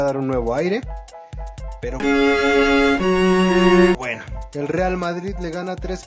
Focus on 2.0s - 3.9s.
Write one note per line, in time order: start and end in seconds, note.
2.00 2.97 C#4
2.00 2.99 C#4
2.00 2.97 G#4
2.00 2.99 F5
2.98 3.95 F#3
2.98 3.48 F#4
2.98 3.95 C#5
2.98 3.95 A#5
3.48 3.95 F4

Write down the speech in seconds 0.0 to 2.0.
a dar un nuevo aire. Pero